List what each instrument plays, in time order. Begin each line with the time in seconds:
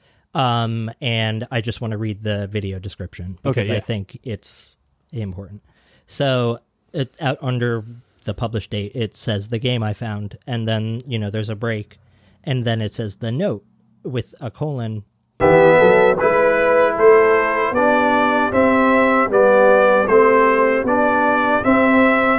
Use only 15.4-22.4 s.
15.40 tuba E3, trombone B3, horn G4, trumpet E5
15.77 tuba F#3, horn A4
16.17 tuba G#3, trombone E4, horn B4, trumpet B4
16.95 tuba A3, horn A4, trumpet C5
17.71 tuba B3, trombone D4, horn G4, trumpet D5
18.51 tuba C4, trombone C4, trumpet E5
19.27 tuba G3, trombone B3, trumpet D5
20.07 tuba A3, trombone C4, trumpet C5
20.83 tuba B3, trombone D4, trumpet D5
21.62 trombone C4, tuba C4, trumpet E5